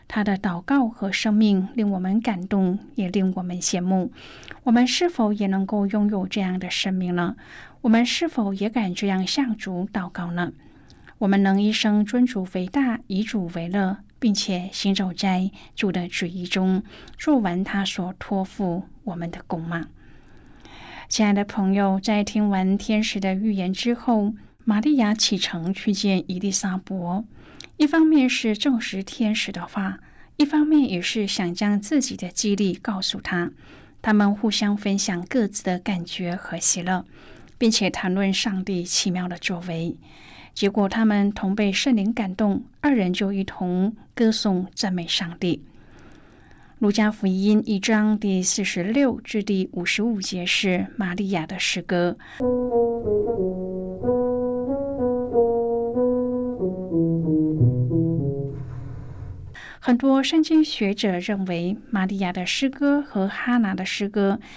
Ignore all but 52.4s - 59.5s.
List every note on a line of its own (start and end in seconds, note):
52.40 52.70 B3
52.70 53.02 A#3
53.04 53.20 G#3
53.26 53.36 A#3
53.36 54.00 F#3
54.02 54.66 B3
54.66 54.98 C#4
54.98 55.30 B3
55.31 55.94 A#3
55.94 56.58 B3
56.59 56.90 F#3
56.90 57.22 E3
57.23 57.55 D#3
57.59 57.89 B2
57.89 58.17 E3
58.17 58.49 C#3